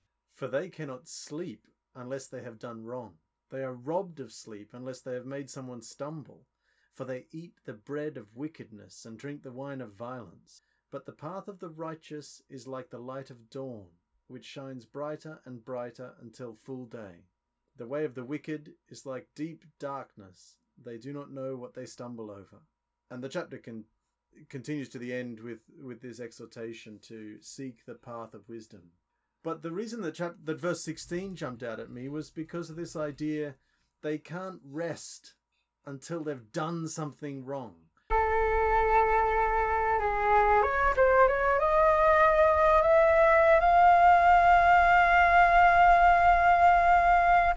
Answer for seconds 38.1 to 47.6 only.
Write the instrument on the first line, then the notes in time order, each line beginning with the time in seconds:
flute
38.10 A4
39.99 G#4
40.62 C#5
40.96 C5
41.28 C#5
41.59 D#5
42.81 E5
43.59 F5